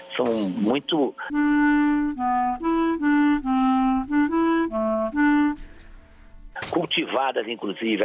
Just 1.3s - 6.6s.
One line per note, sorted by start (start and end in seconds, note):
1.30 2.15 D4
2.15 2.57 B3
2.60 2.98 E4
2.98 3.40 D4
3.41 4.05 C4
4.07 4.28 D4
4.28 4.68 E4
4.68 5.11 A3
5.12 5.54 D4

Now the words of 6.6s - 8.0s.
cultivadas, inclusive.